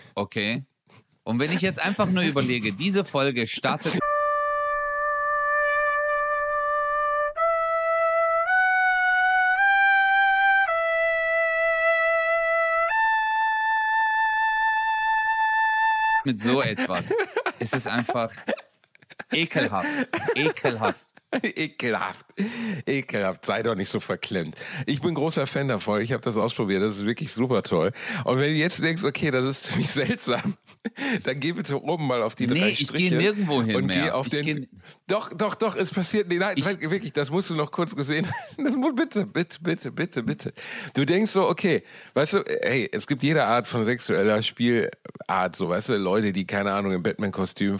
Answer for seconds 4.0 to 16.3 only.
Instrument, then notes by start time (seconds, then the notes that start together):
trumpet
4.00 D5
7.36 E5
8.45 F#5
9.57 G5
10.67 E5
12.88 A5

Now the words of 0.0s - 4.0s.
okay? Und wenn ich jetzt einfach nur überlege, diese Folge startet